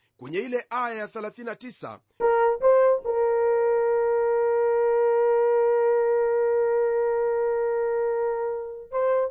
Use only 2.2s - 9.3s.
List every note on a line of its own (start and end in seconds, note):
2.20 2.60 A#4
2.60 3.02 C5
3.04 8.91 A#4
8.91 9.31 C5